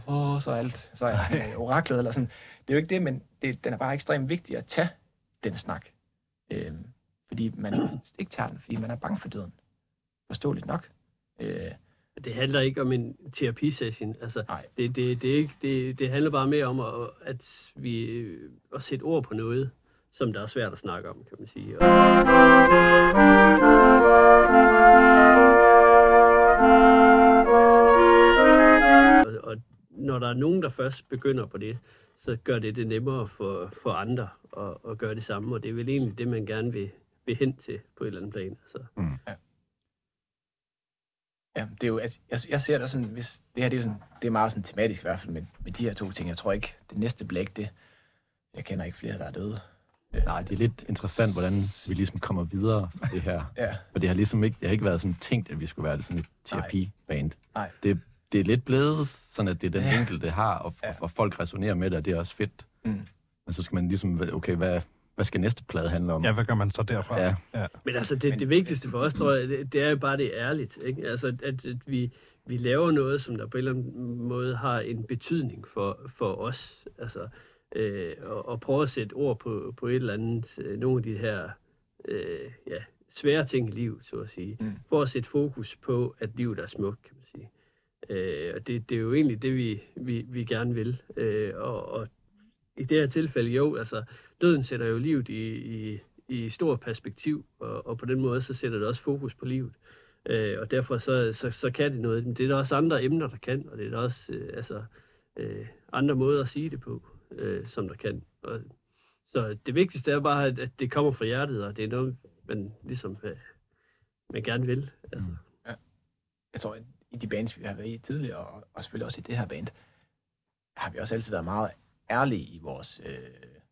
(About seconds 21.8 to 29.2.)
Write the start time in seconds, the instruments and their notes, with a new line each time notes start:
21.80 bassoon F3, clarinet G#3, oboe C4, flute F4
22.23 bassoon E3, clarinet C4, oboe G4, flute C5
22.67 bassoon F3, clarinet F4, oboe G#4
23.12 bassoon G3, clarinet D4, oboe G4, flute A#4
23.39 clarinet D#4
23.56 bassoon A3, clarinet D4, oboe F4, flute C5
23.79 clarinet C4
23.98 bassoon A#3, clarinet A#3, flute D5
24.47 bassoon A3, clarinet C4, flute F5
24.68 clarinet A#3
24.91 clarinet C4
25.14 flute D#5
25.33 bassoon A#3, flute D5
25.57 clarinet A#3
26.46 flute D#5
26.56 bassoon A3, clarinet C4, flute F5
27.44 bassoon A#3, clarinet A#3, flute C#5
27.91 clarinet F4, oboe A#4
28.35 bassoon C4, clarinet D#4, flute D#5
28.57 oboe G#4
28.80 clarinet C#4, bassoon C#4, flute F5
29.01 clarinet D#4, flute F#5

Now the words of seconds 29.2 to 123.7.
Og, og når der er nogen, der først begynder på det, så gør det det nemmere for, for andre at, at gøre det samme. Og det er vel egentlig det, man gerne vil, vil hen til på et eller andet plan. Altså. Ja, det er jo, altså, jeg, jeg ser det sådan, hvis, det her det er, jo sådan, det er meget sådan tematisk i hvert fald med, med de her to ting. Jeg tror ikke, det næste blæk, det, jeg kender ikke flere, der er døde. Nej, det er lidt interessant, hvordan vi ligesom kommer videre fra det her. Ja, For det har ligesom ikke, det har ikke været sådan tænkt, at vi skulle være sådan et terapiband. nej. Det, det er lidt blevet sådan, at det er den Ja. enkelte har, og, Ja. og, folk resonerer med det, og det er også fedt. Mm. Men så skal man ligesom, okay, hvad, hvad skal næste plade handle om? Ja, hvad gør man så derfra? Ja. ja. Men altså, det, det vigtigste for os, tror jeg, det, det er jo bare, det er ærligt. Ikke? Altså, at, at vi, vi laver noget, som der på en eller anden måde har en betydning for, for os. Altså, øh, og, og prøve at sætte ord på, på et eller andet, øh, nogle af de her øh, ja, svære ting i livet, så at sige. Mm. For at sætte fokus på, at livet er smukt, kan man sige. Øh, og det, det er jo egentlig det, vi, vi, vi gerne vil. Øh, og, og i det her tilfælde, jo, altså, døden sætter jo livet i, i, i stort perspektiv, og, og på den måde, så sætter det også fokus på livet. Øh, og derfor så, så, så kan det noget. Men det er der også andre emner, der kan, og det er der også øh, altså, øh, andre måder at sige det på, øh, som der kan. Og, så det vigtigste er bare, at, at det kommer fra hjertet, og det er noget, man ligesom øh, man gerne vil. Altså. Mm. Ja. Jeg tror, at i de bands, vi har været i tidligere, og, og selvfølgelig også i det her band, har vi også altid været meget ærlige i vores øh,